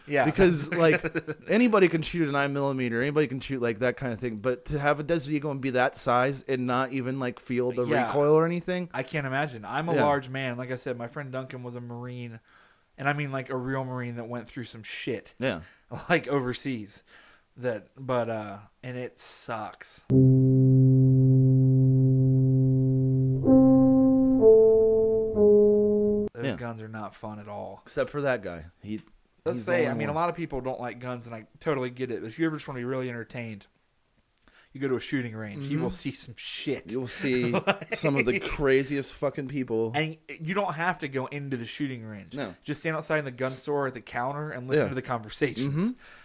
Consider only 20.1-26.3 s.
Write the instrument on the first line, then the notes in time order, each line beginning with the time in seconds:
tuba
20.10 C3
23.45 C4
24.39 A3
25.34 G#3